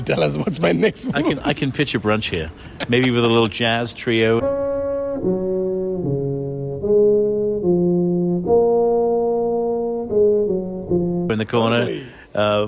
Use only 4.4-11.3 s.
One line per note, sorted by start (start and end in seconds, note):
4.40 5.20 C#4
5.23 6.03 F#3
6.03 6.81 C#3
6.81 7.62 G#3
7.62 8.43 F3
8.46 10.08 A#3
10.10 10.47 G#3
10.47 10.87 F#3
10.89 11.30 F3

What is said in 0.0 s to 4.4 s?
tell us what's my next move. I can I can picture brunch here, maybe with a little jazz trio